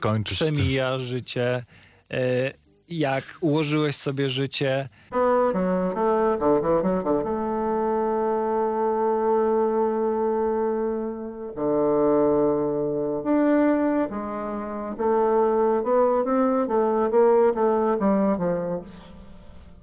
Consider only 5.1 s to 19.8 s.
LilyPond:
\new Staff \with { instrumentName = "bassoon" } { \time 4/4 \tempo 4 = 140 b4 fis4 a4 d8 e8 | fis8 d8 a2.~ | a1~ | a2. d4~ |
d2. d'4~ | d'4 gis2 a4~ | a4 b4 c'4 a4 | ais4 a4 g4 f4 | }